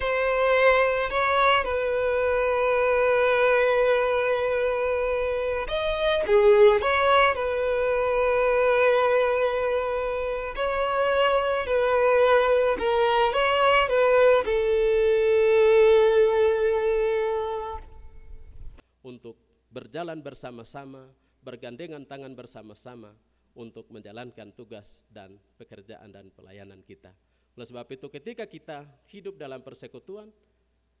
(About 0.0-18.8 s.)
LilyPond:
\new Staff \with { instrumentName = "violin" } { \time 4/4 \tempo 4 = 108 c''2 cis''4 b'4~ | b'1~ | b'2~ b'16 dis''4 gis'8.~ | gis'16 cis''4 b'2~ b'8.~ |
b'2. cis''4~ | cis''4 b'2 ais'4 | cis''4 b'4 a'2~ | a'1 | }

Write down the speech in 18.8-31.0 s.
untuk berjalan bersama-sama, bergandengan tangan bersama-sama, untuk menjalankan tugas dan pekerjaan dan pelayanan kita. Oleh sebab itu ketika kita hidup dalam persekutuan,